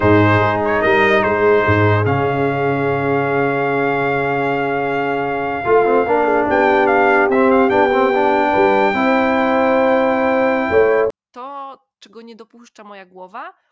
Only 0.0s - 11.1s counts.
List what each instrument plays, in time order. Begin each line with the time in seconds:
0.00 tuba G#2, trombone D#4, horn G#4, trumpet C5
0.40 tuba G#3
0.65 trumpet C#5
0.80 tuba G3, horn A#4, trumpet D#5
1.22 tuba G#3, horn G#4, trumpet C5
1.65 tuba G#2
2.05 tuba C#3, trombone C#4, trumpet F5
5.64 tuba A3, trombone F4, horn F4
5.85 trombone C4
6.06 tuba A#3, trombone D4, horn A#4
6.24 horn G#4
6.47 tuba B3, horn G4, trumpet G5
6.86 trumpet F5
7.29 tuba C4, trombone C4, trumpet E5
7.50 trumpet F5
7.69 tuba B3, trombone D4, trumpet G5
7.92 trombone C4
8.13 trombone D4
8.50 tuba G3, horn B4
8.93 tuba C4, trombone E4, horn C5
10.69 tuba A3, horn C#5